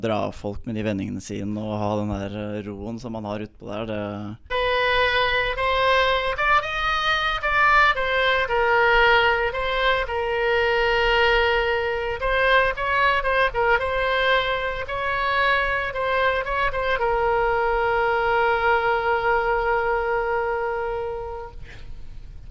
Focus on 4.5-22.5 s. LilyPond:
\new Staff \with { instrumentName = "oboe" } { \time 4/4 \tempo 4 = 113 b'2 c''4. d''8 | dis''4. d''4 c''4 ais'8~ | ais'4. c''4 ais'4.~ | ais'2~ ais'8 c''4 cis''8~ |
cis''8 c''8 ais'8 c''2 cis''8~ | cis''4. c''4 cis''8 c''8 ais'8~ | ais'1~ | ais'1 | }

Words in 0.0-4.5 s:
dra av folk med de vendingene sine og ha den der roen som han har utpå der. Det,